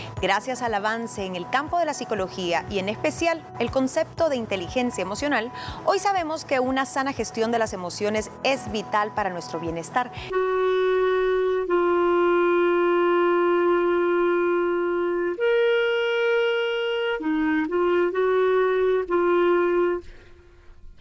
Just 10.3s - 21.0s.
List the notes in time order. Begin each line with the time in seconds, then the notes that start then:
10.30 F#4
11.66 F4
15.37 A#4
17.20 D#4
17.68 F4
18.11 F#4
19.08 F4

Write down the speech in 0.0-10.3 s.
Gracias al avance en el campo de la psicología y en especial el concepto de inteligencia emocional, hoy sabemos que una sana gestión de las emociones es vital para nuestro bienestar,